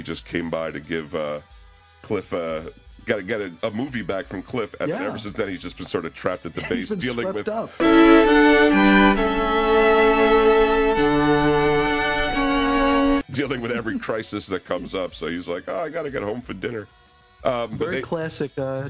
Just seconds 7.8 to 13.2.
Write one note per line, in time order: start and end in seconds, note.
7.80 8.25 C#4
7.80 8.25 E4
7.80 8.73 A4
7.80 8.26 E5
8.25 8.70 D4
8.25 9.15 D4
8.25 8.70 F#5
8.70 9.17 G3
8.70 9.16 B4
8.70 9.15 G5
9.15 10.97 A3
9.15 10.95 C#4
9.15 12.32 A4
9.15 10.94 E5
10.94 11.86 D3
10.94 12.32 D4
10.94 13.20 F#5
11.86 12.31 D4
12.32 13.21 A#3
12.32 13.21 C#4
12.32 13.21 C#5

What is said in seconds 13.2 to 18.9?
dealing with every crisis that comes up. So he's like, oh, I got to get home for dinner. Um, Very they- classic uh,